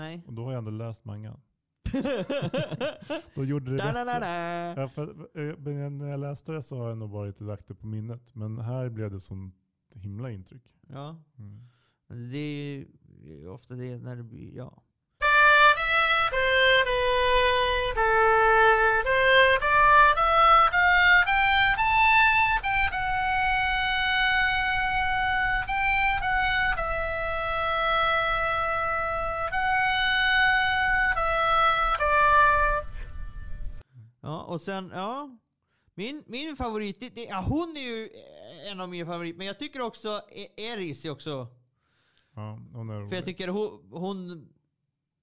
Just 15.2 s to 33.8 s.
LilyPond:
\new Staff \with { instrumentName = "oboe" } { \time 4/4 \tempo 4 = 109 d''4 e''4 c''4 b'4~ | b'4 a'2 c''4 | d''4 e''4 f''4 g''4 | a''4. g''8 fis''2~ |
fis''2. g''4 | fis''4 e''2.~ | e''2 fis''2~ | fis''4 e''4. d''4. | }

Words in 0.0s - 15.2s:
nej. Och då har jag ändå läst mangan. Då gjorde det da, da, da. Ja, för, eh, när jag läste det så har jag nog bara inte lagt det på minnet. Men här blev det som himla intryck. Ja. Mm. Det är ju ofta det när det blir, ja.